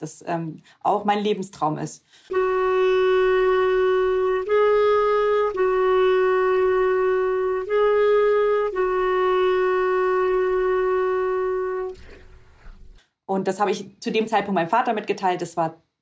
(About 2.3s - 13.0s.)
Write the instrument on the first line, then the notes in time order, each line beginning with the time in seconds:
clarinet
2.30 F#4
4.45 G#4
5.54 F#4
7.66 G#4
8.72 F#4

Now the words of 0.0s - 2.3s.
das ähm, auch mein Lebenstraum ist.